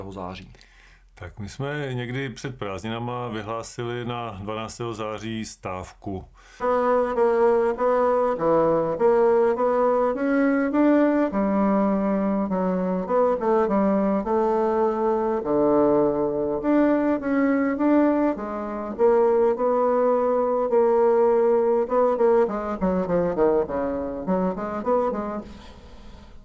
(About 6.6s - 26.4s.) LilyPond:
\new Staff \with { instrumentName = "bassoon" } { \time 4/4 \tempo 4 = 102 b4 ais4 b4 e4 | ais4 b4 cis'4 d'4 | g2 fis4 b8 a8 | g4 a2 d4~ |
d4 d'4 cis'4 d'4 | gis4 ais4 b2 | ais2 b8 ais8 gis8 fis8 | f8 dis8 cis4 fis8 gis8 b8 gis8 | }